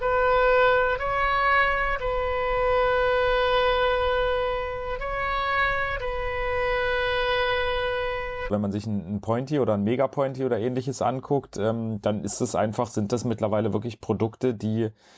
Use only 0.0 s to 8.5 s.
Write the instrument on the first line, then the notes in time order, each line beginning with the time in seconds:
oboe
0.00 B4
0.99 C#5
2.00 B4
5.00 C#5
6.00 B4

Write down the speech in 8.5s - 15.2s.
wenn man sich ein, Pointy oder ein Mega Pointy oder ähnliches anguckt, ähm, dann ist es einfach, sind das mittlerweile wirklich Produkte, die